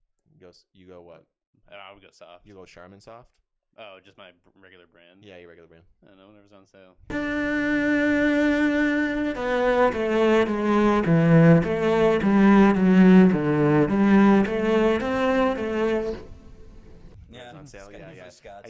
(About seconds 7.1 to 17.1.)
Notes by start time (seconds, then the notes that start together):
7.10 D4
9.35 B3
9.92 A3
10.47 G#3
11.05 E3
11.63 A3
12.23 G3
12.74 F#3
13.32 D3
13.88 G3
14.46 A3
15.00 C4
15.56 A3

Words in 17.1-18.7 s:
Yeah, It's on sale. Scott- Yeah, yeah. Scott's.